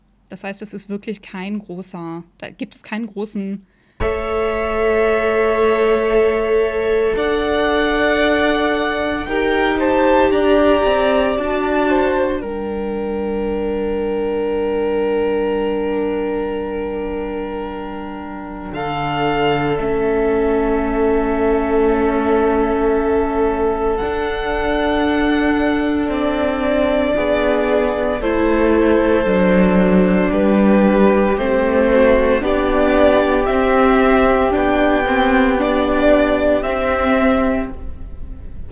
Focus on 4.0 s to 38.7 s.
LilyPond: <<
  \new Staff \with { instrumentName = "violin" } { \time 4/4 \tempo 4 = 57 e''2. fis''4~ | fis''4 g''8 a''8 ais''4 a''4 | g''1~ | g''2 f''4 e''4~ |
e''2. fis''4~ | fis''4 d''2 c''4~ | c''4 b'4 c''4 d''4 | e''4 g''4 d''4 e''4 | }
  \new Staff \with { instrumentName = "violin" } { \time 4/4 cis''2. d''4~ | d''4 ais'8 c''8 d''4. c''8 | ais'1~ | ais'2 a'2~ |
a'1~ | a'2 gis'4 a'4~ | a'4 g'4. fis'8 g'4~ | g'1 | }
  \new Staff \with { instrumentName = "viola" } { \time 4/4 a'1~ | a'4 g'2 fis'4 | d'1~ | d'2. cis'4~ |
cis'2. d'4~ | d'2. e'4 | d'2 c'4 d'4 | c'4 d'8 c'8 d'4 c'4 | }
  \new Staff \with { instrumentName = "cello" } { \time 4/4 a2. d'4~ | d'4 dis'4 d'8 c'8 d'4 | g1~ | g2 d4 a4~ |
a2. d'4~ | d'4 c'4 b4 a4 | fis4 g4 a4 b4 | c'4 b2 c'4 | }
>>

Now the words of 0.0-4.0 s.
Das heißt, es ist wirklich kein großer, da gibt es keinen großen